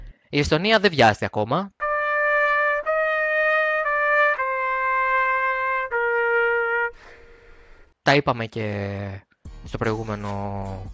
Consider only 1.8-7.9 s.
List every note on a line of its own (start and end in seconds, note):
1.80 2.82 D5
2.85 3.84 D#5
3.84 4.35 D5
4.37 5.90 C5
5.91 6.93 A#4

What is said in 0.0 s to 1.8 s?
Η Εστονία δεν βιάζεται ακόμα.